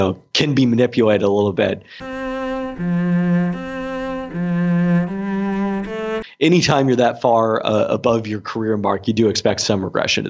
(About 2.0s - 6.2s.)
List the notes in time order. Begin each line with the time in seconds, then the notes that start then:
2.00 C4
2.77 F3
3.53 C4
4.33 F3
5.07 G3
5.85 A3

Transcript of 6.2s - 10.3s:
Anytime you're that far uh, above your career mark, you do expect some regression to